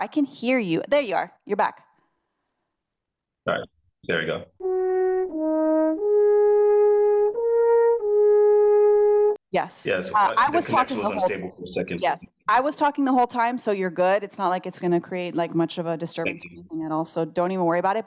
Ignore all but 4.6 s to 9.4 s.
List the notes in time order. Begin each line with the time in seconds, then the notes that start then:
4.60 F#4
5.29 D#4
5.96 G#4
7.34 A#4
7.99 G#4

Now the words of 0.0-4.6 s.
I can hear you. There you are. You're back. All right. There we go.